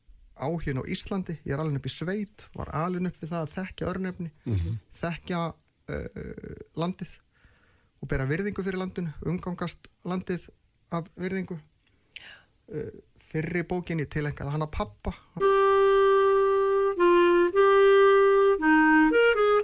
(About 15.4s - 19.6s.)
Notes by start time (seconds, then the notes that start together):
15.40 G4
16.96 F4
17.52 G4
18.59 D#4
19.11 A#4
19.34 G#4